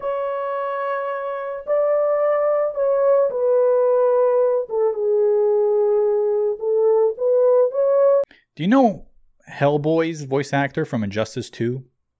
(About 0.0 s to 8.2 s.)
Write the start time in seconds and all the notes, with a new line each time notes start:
0.00 C#5
1.66 D5
2.74 C#5
3.30 B4
4.69 A4
4.93 G#4
6.59 A4
7.17 B4
7.71 C#5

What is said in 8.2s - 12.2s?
Do you know Hellboy's voice actor from Injustice Two?